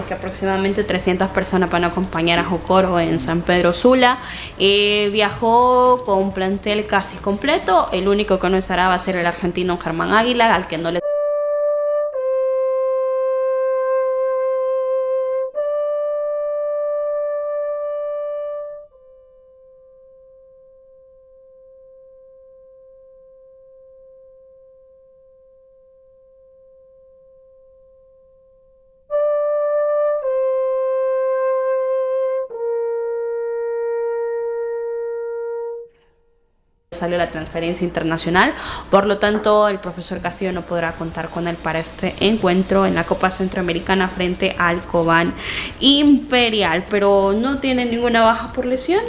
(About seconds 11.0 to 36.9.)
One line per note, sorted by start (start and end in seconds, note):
11.00 12.13 D5
12.13 15.52 C5
15.54 18.91 D5
18.91 29.10 C5
29.10 30.22 D5
30.22 32.49 C5
32.50 35.90 A#4